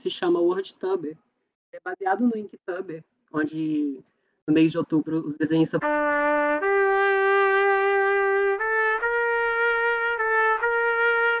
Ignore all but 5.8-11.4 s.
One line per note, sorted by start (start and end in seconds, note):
5.82 6.61 D4
6.61 8.59 G4
8.59 8.99 A4
9.01 10.18 A#4
10.18 10.58 A4
10.61 11.40 A#4